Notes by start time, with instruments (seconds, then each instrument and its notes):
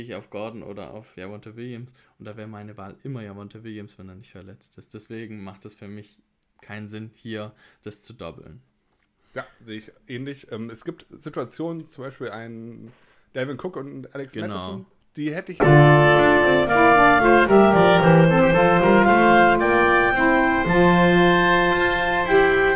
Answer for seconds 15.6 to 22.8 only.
15.60 double bass D3, saxophone F4, oboe A4, clarinet D5
16.17 double bass D4
16.42 double bass C4
16.65 double bass A#3, saxophone E4, oboe D5, clarinet F5
16.95 saxophone D4
17.19 double bass A3, saxophone F4, oboe C5
17.46 double bass G3, saxophone G4, oboe A#4, clarinet E5
17.73 double bass F3, clarinet D5
18.01 double bass E3, clarinet C5
18.27 saxophone C4, oboe A4
18.41 oboe G4
18.53 double bass F3, saxophone F4, oboe A4
18.81 double bass G3, oboe A#4
19.03 double bass A3, oboe C5, clarinet F5
19.59 double bass A#3, oboe D5, clarinet G5
20.11 double bass C4, saxophone E4, oboe C5
20.65 double bass F3, saxophone F4, clarinet A5
21.71 double bass F4
22.25 double bass E4, saxophone G4, clarinet G5